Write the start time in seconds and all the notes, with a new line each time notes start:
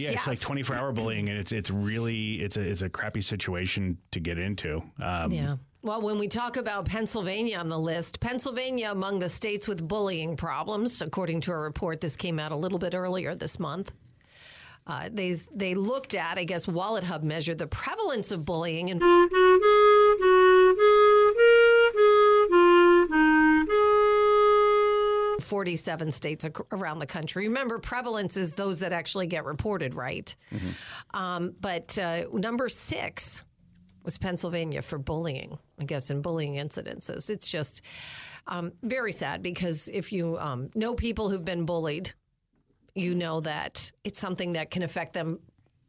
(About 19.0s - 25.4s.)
19.00 F4
19.30 F#4
19.59 G#4
20.18 F#4
20.75 G#4
21.34 A#4
21.93 G#4
22.48 F4
23.07 D#4
23.66 G#4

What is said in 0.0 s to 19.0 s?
Yeah, it's like 24 hour bullying, and it's it's really it's a it's a crappy situation to get into. Um, Yeah. Well, when we talk about Pennsylvania on the list, Pennsylvania among the states with bullying problems, according to a report this came out a little bit earlier this month. Uh, they they looked at, I guess, Wallet Hub measured the prevalence of bullying in